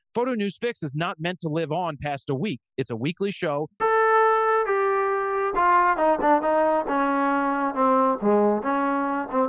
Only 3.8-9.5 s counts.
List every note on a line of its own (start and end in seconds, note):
3.80 4.66 A4
4.66 5.53 G4
5.55 5.97 F4
5.97 6.18 D#4
6.21 6.42 D4
6.42 6.85 D#4
6.88 7.74 C#4
7.74 8.18 C4
8.21 8.62 G#3
8.62 9.28 C#4
9.31 9.49 C4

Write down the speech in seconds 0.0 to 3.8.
Photo News Fix is not meant to live on past a week. It's a weekly show.